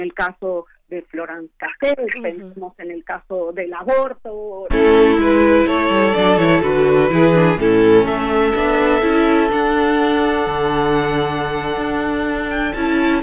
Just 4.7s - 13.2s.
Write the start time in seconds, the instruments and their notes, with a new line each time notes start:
4.70 cello A3, viola C#4, violin E4 A4
5.17 cello G#3, viola E4, violin B4
5.66 cello A3, violin A4 C#5
5.89 cello G3
6.14 cello F#3, viola D4, violin D5
6.36 cello E3, viola E4, violin C#5
6.62 cello D3, viola F#4, violin B4
7.09 cello E3, viola E4, violin G#4
7.34 viola D4
7.57 cello A2, viola C#4, violin E4 A4
8.04 cello A3, violin A4 E5
8.54 cello B3, viola D4
9.01 cello C#4, viola E4
9.49 viola D4, cello D4, violin F#5
10.46 cello D3
11.76 cello D4
12.49 violin G5
12.73 cello C#4, viola E4, violin A5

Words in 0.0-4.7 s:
el caso de Florence Cassel, pensemos en el caso del aborto,